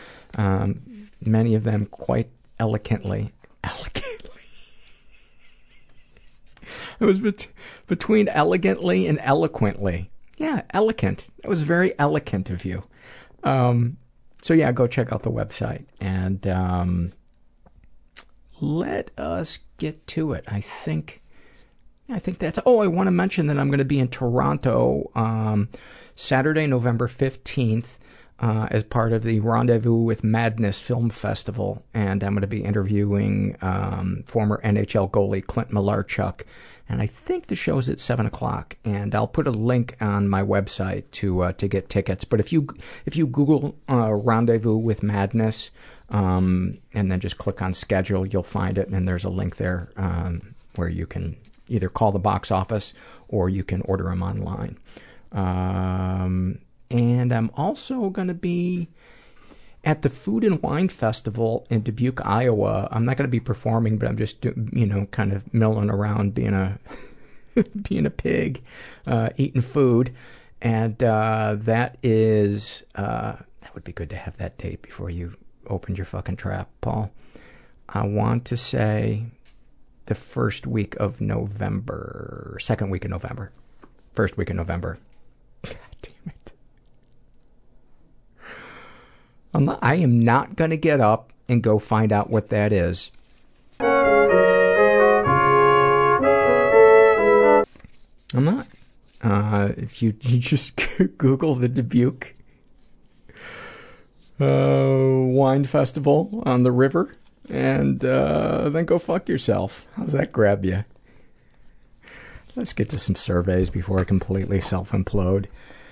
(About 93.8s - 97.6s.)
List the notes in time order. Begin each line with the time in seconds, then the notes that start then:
93.80 A#3 C#4 C#5 F#5
94.04 G#3 F5
94.28 F#3 A#4 D#5
94.75 G#3 G#4 C5
94.99 F#4
95.23 C#3 F4 G#4 C#5
96.19 C#4 G#4 C#5 E5
96.45 B3
96.71 A3 A4
97.16 G#3 E4 B4
97.42 D4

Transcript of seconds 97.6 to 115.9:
I'm not. Uh, if you, you just Google the Dubuque uh, Wine Festival on the river, and uh, then go fuck yourself. How's that grab you? Let's get to some surveys before I completely self implode.